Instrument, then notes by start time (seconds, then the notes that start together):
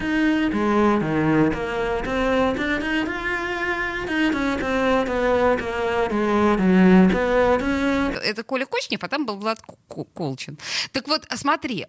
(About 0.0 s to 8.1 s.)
cello
0.00 D#4
0.52 G#3
1.01 D#3
1.53 A#3
2.05 C4
2.57 D4
2.81 D#4
3.06 F4
4.07 D#4
4.32 C#4
4.61 C4
5.07 B3
5.59 A#3
6.10 G#3
6.58 F#3
7.13 B3
7.60 C#4